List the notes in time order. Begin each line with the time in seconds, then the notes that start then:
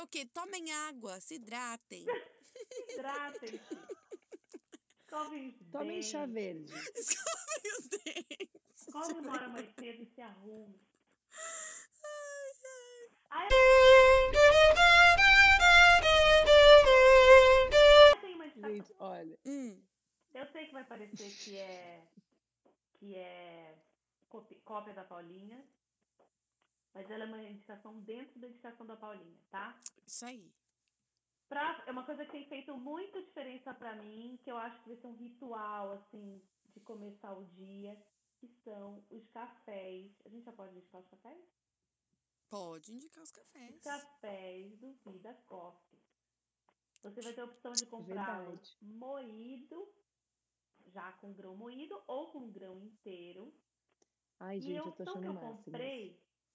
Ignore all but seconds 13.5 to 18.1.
13.50 C5
14.34 D5
14.51 D#5
14.76 F5
15.17 G5
15.59 F5
16.02 D#5
16.46 D5
16.84 C5
17.71 D5